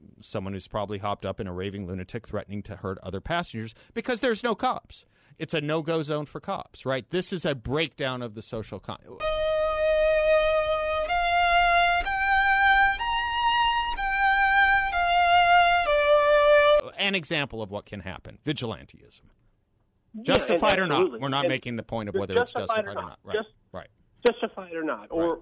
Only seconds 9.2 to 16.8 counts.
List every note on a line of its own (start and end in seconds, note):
9.20 11.07 D#5
11.07 12.03 F5
12.04 12.98 G5
12.98 13.94 A#5
13.97 14.92 G5
14.92 15.86 F5
15.86 16.80 D5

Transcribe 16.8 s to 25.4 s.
an example of what can happen. Vigilantism, justified yeah, or not. We're not and making the point of whether it's justified or not. Or not. Right. Just, right. Justified or not, or right.